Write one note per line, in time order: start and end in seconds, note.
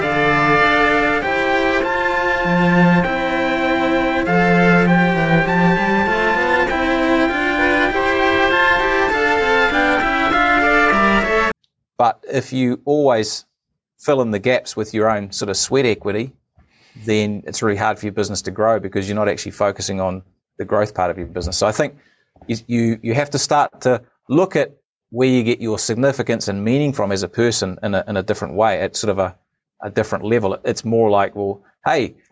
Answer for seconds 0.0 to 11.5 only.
0.00 0.61 D3
0.00 1.21 A4
0.00 1.21 D5
0.00 1.22 F5
0.61 1.21 D4
1.21 1.84 E4
1.21 1.82 G4
1.21 7.57 C5
1.21 1.82 G5
1.82 3.04 F4
1.82 2.44 F4
1.82 3.03 A5
2.44 3.04 F3
3.03 4.26 C4
3.03 4.26 E4
3.03 4.24 G5
4.26 5.14 F3
4.26 4.86 A4
4.26 4.86 F5
4.86 6.06 G4
4.86 5.47 G5
5.14 5.44 E3
5.46 5.76 F3
5.46 6.68 A5
5.78 6.06 G3
6.06 6.34 A3
6.06 6.67 F4
6.34 6.65 B3
6.68 7.30 C4
6.68 7.29 E4
6.68 8.50 G5
7.29 7.91 D4
7.29 7.89 F4
7.58 7.88 B4
7.90 8.51 E4
7.90 8.51 G4
7.90 9.12 C5
8.51 8.79 F4
8.51 9.72 A5
8.79 9.09 E4
8.79 9.09 G4
9.09 9.39 D4
9.09 9.70 A4
9.09 10.00 F5
9.39 9.70 C4
9.70 10.01 B3
9.70 10.00 D4
9.70 10.32 G5
10.00 10.33 C#4
10.00 10.31 E4
10.00 10.61 E5
10.32 10.91 D4
10.32 10.60 F4
10.32 10.90 F5
10.60 10.91 A4
10.60 11.22 D5
10.90 11.21 G3
10.90 11.23 A#4
10.90 11.51 E5
11.22 11.52 A3
11.22 11.52 A4
11.22 11.52 C#5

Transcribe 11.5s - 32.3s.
But if you always fill in the gaps with your own sort of sweat equity, then it's really hard for your business to grow because you're not actually focusing on the growth part of your business. So I think you, you, you have to start to look at where you get your significance and meaning from as a person in a, in a different way at sort of a, a different level. It's more like, well, hey,